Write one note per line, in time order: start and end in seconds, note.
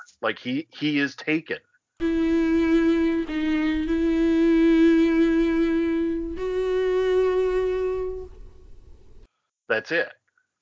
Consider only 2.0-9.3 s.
2.00 3.25 E4
3.28 3.87 D#4
3.87 6.36 E4
6.36 8.24 F#4